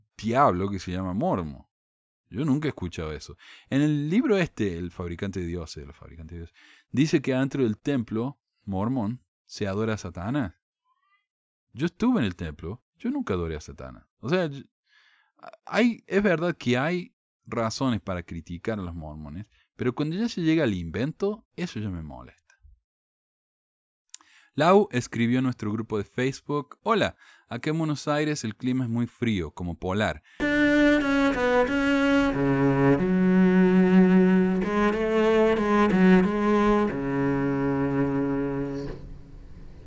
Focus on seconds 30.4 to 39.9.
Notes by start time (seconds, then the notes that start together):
30.40 D4
31.01 C#4
31.34 B3
31.67 C#4
32.33 C#3
32.98 F#3
34.64 G#3
34.93 A3
35.57 G#3
35.91 F#3
36.24 G#3
36.90 C#3